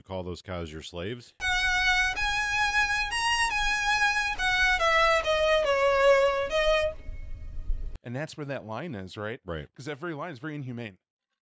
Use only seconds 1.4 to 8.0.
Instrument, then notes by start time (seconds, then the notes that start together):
violin
1.40 F#5
2.16 G#5
3.11 A#5
3.50 G#5
4.38 F#5
4.79 E5
5.24 D#5
5.64 C#5
6.49 D#5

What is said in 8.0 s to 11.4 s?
And that's where that line is, right? Right. Because that very line is very inhumane.